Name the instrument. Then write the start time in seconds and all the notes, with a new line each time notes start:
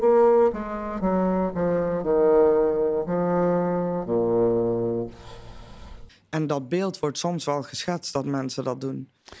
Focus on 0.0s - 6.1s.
bassoon
0.00 A#3
0.52 G#3
1.00 F#3
1.54 F3
2.03 D#3
3.06 F3
4.05 A#2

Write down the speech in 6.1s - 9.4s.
En dat beeld wordt soms wel geschetst dat mensen dat doen.